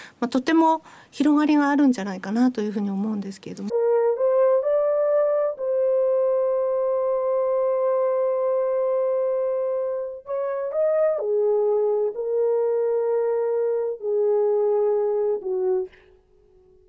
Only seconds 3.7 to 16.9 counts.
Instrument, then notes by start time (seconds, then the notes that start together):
horn
3.70 A#4
4.16 C5
4.62 D5
5.57 C5
10.25 C#5
10.71 D#5
11.18 G#4
12.14 A#4
14.00 G#4
15.41 F#4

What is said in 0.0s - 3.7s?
まあ、とても広がりがあるんじゃないかなというふうに思うんですけれども。